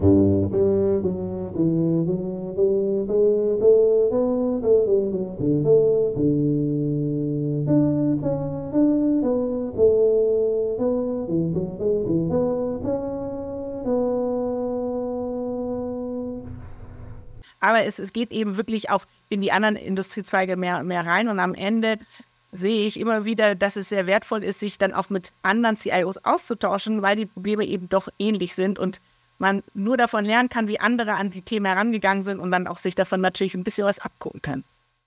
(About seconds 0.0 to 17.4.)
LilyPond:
\new Staff \with { instrumentName = "tuba" } { \time 4/4 \tempo 4 = 117 g,4 g4 fis4 e4 | fis4 g4 gis4 a4 | b4 a8 g8 fis8 d8 a4 | d2. d'4 |
cis'4 d'4 b4 a4~ | a4 b4 e8 fis8 gis8 e8 | b4 cis'2 b4~ | b1 | }